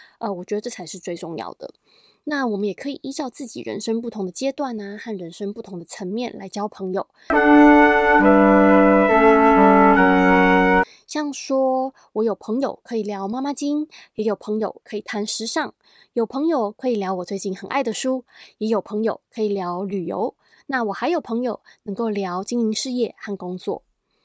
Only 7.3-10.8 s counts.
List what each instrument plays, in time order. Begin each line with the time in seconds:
7.30 bassoon D4, clarinet D4, flute A4, trumpet F#5
8.18 bassoon G3, flute B4, trumpet E5
9.08 bassoon A3, clarinet C#4, flute A4
9.55 bassoon G3
9.95 bassoon F#3, flute A#4, trumpet F#5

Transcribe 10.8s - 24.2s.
像说，我有朋友可以聊妈妈经，也有朋友可以谈时尚，有朋友可以聊我最近很爱的书，也有朋友可以聊旅游。那我还有朋友能够聊经营事业和工作。